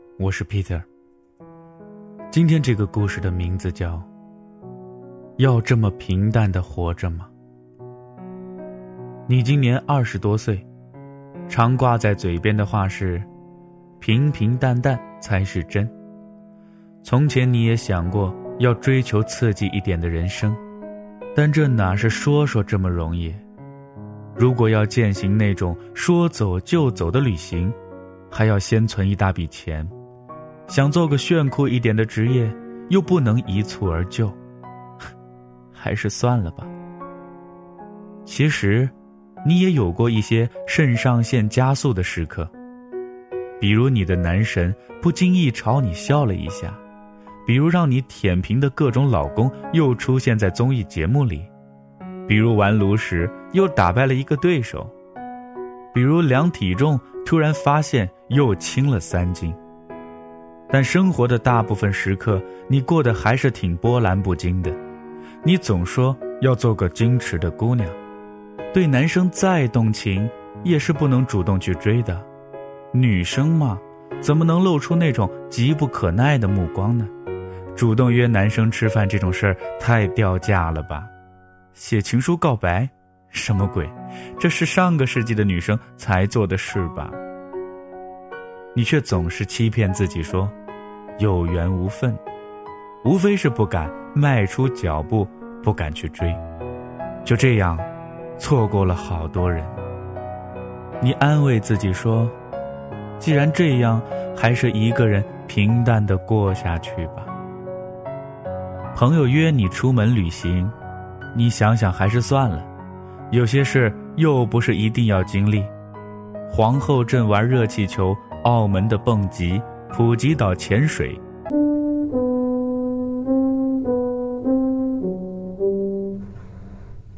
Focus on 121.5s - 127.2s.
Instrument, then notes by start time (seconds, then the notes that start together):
tuba
121.50 D4
122.11 B3
123.25 C4
123.84 B3
124.44 C4
125.01 F#3
125.58 G3